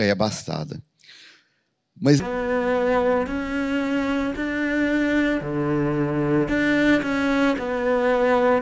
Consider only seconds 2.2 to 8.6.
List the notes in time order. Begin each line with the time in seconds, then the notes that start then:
2.20 B3
3.27 C#4
4.36 D4
5.41 D3
6.48 D4
7.02 C#4
7.58 B3